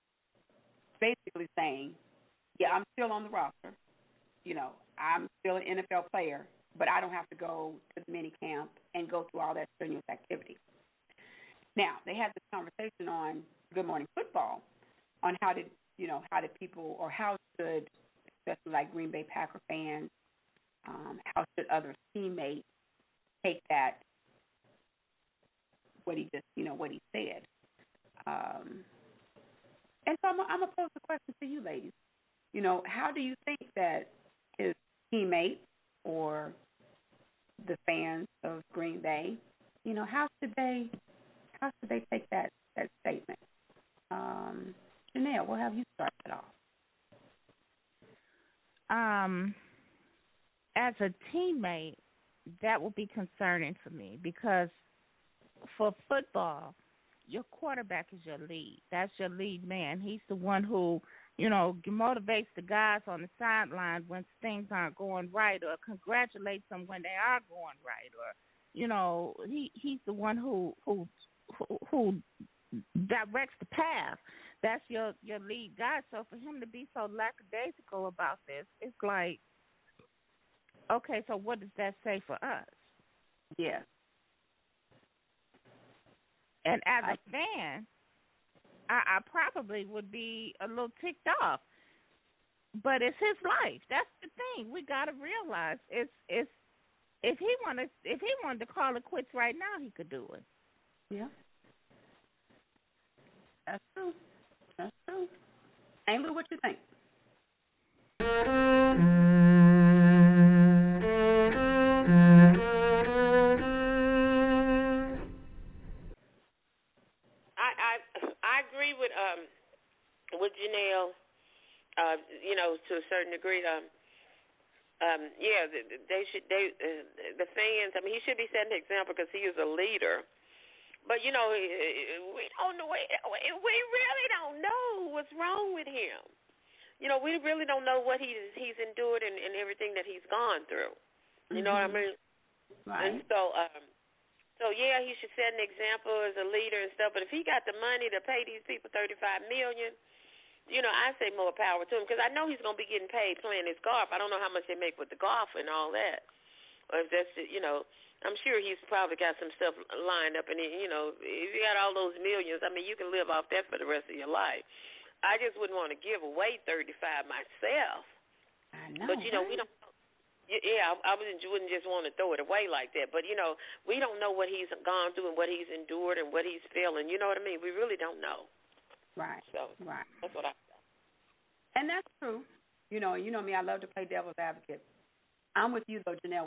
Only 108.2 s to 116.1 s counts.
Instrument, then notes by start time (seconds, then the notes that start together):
cello
108.20 A#3
108.45 C4
108.96 F3
111.01 A3
111.53 C4
112.06 F3
112.54 A#3
113.05 B3
113.60 C4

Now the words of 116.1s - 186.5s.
I I I agree with um with Janelle. Uh, you know, to a certain degree. Um, um, yeah, th- th- they should. They uh, the fans. I mean, he should be setting an example because he is a leader. But you know, eh, we don't know. We we really don't know what's wrong with him. You know, we really don't know what he's he's endured and, and everything that he's gone through. You know what I Mhm. mean? right And so, um, so yeah, he should set an example as a leader and stuff. But if he got the money to pay these people thirty-five million, you know, I say more power to him because I know he's going to be getting paid playing his golf. I don't know how much they make with the golf and all that, or if that's you know. I'm sure he's probably got some stuff lined up, and he, you know, if you got all those millions, I mean, you can live off that for the rest of your life. I just wouldn't want to give away thirty-five myself. I know But you know, right? we don't. Yeah, I I wouldn't wouldn't just want to throw it away like that. But you know, we don't know what he's gone through and what he's endured and what he's feeling. You know what I mean? We really don't know. right So right that's what I. Thought. And that's true. You know, you know me, I love to play devil's advocate. I'm with you though, Janelle.